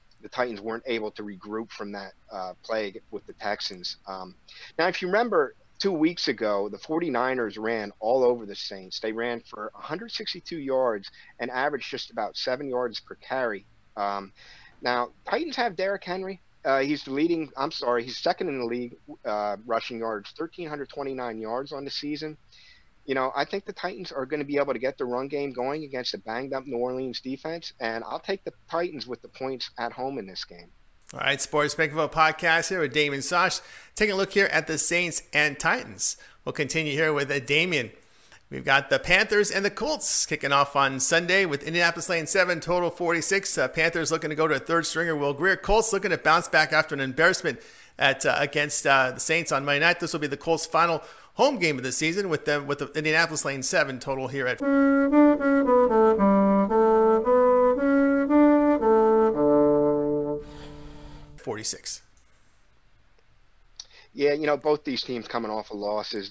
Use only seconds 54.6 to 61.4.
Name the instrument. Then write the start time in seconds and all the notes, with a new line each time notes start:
bassoon
54.60 C#4
55.10 D4
55.38 C#4
55.64 B3
55.88 A3
56.17 G3
56.68 A3
57.23 B3
57.75 C#4
58.27 D4
58.79 A3
59.32 D3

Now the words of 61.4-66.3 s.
46. Yeah, you know, both these teams coming off of losses.